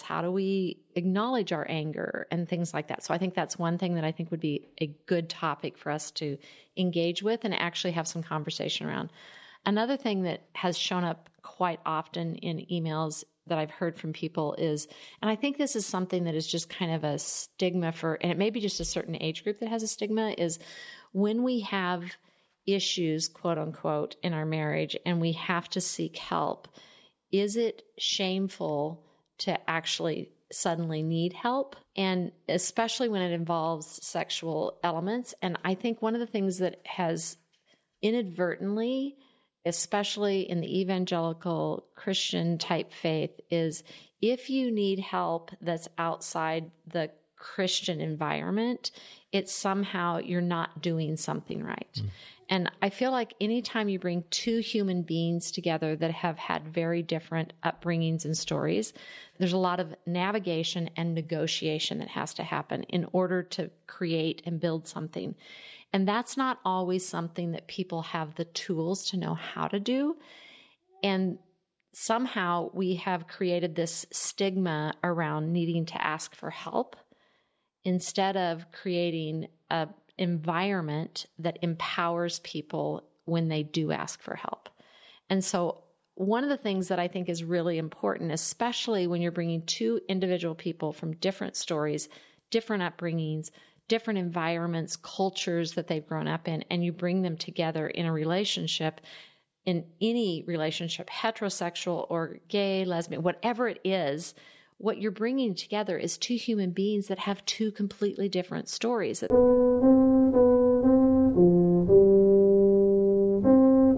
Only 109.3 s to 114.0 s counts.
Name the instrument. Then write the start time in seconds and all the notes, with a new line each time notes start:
tuba
109.30 B3
109.81 C4
110.33 B3
110.82 C4
111.35 F3
111.87 G3
113.43 C4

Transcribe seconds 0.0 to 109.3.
How do we acknowledge our anger and things like that? So I think that's one thing that I think would be a good topic for us to engage with and actually have some conversation around. Another thing that has shown up quite often in emails that I've heard from people is, and I think this is something that is just kind of a stigma for, and it may be just a certain age group that has a stigma, is when we have issues, quote unquote, in our marriage and we have to seek help, is it shameful to actually suddenly need help? And especially when it involves sexual elements. And I think one of the things that has inadvertently especially in the evangelical Christian type faith, is if you need help that's outside the Christian environment, it's somehow you're not doing something right. Mm. And I feel like anytime you bring two human beings together that have had very different upbringings and stories, there's a lot of navigation and negotiation that has to happen in order to create and build something. And that's not always something that people have the tools to know how to do. And somehow we have created this stigma around needing to ask for help instead of creating a environment that empowers people when they do ask for help. And so one of the things that I think is really important, especially when you're bringing two individual people from different stories, different upbringings, different environments, cultures that they've grown up in, and you bring them together in a relationship, in any relationship, heterosexual or gay, lesbian, whatever it is, what you're bringing together is two human beings that have two completely different stories that